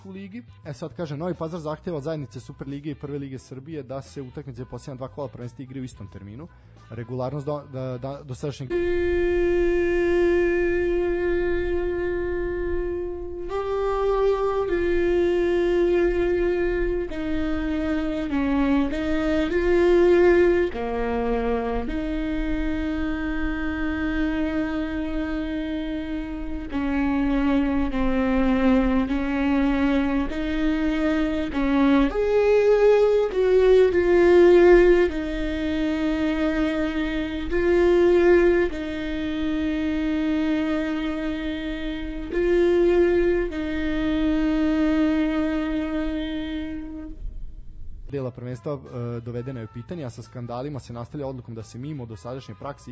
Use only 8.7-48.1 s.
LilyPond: \new Staff \with { instrumentName = "viola" } { \time 4/4 \tempo 4 = 50 f'1 | g'4 f'2 dis'4 | cis'8 dis'8 f'4 ais4 dis'4~ | dis'2. cis'4 |
c'4 cis'4 dis'4 cis'8 gis'8~ | gis'8 fis'8 f'4 dis'2 | f'4 dis'2. | f'4 dis'2. | }